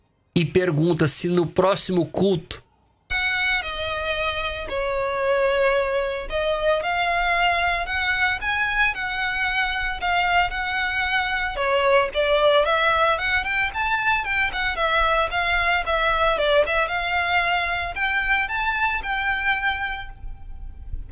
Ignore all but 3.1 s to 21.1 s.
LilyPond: \new Staff \with { instrumentName = "violin" } { \time 4/4 \tempo 4 = 113 fis''4 dis''2 cis''4~ | cis''2 dis''4 f''4~ | f''4 fis''4 gis''4 fis''4~ | fis''4 f''4 fis''2 |
cis''4 d''4 e''4 fis''8 g''8 | a''4 g''8 fis''8 e''4 f''4 | e''4 d''8 e''8 f''2 | g''4 a''4 g''2 | }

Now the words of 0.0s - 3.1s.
e pergunta se no próximo culto